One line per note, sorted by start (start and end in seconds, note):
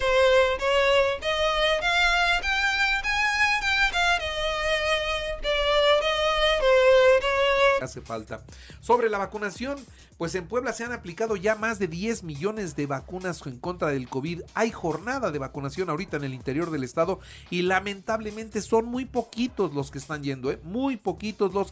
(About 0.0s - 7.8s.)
0.00 0.58 C5
0.58 1.18 C#5
1.22 1.81 D#5
1.81 2.41 F5
2.42 3.02 G5
3.03 3.61 G#5
3.61 3.91 G5
3.92 4.19 F5
4.19 5.39 D#5
5.43 6.01 D5
6.01 6.60 D#5
6.60 7.20 C5
7.20 7.80 C#5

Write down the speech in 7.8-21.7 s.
hace falta. Sobre la vacunación, pues en Puebla se han aplicado ya más de 10 millones de vacunas en contra del COVID. Hay jornada de vacunación ahorita en el interior del estado y lamentablemente son muy poquitos los que están yendo, eh, muy poquitos los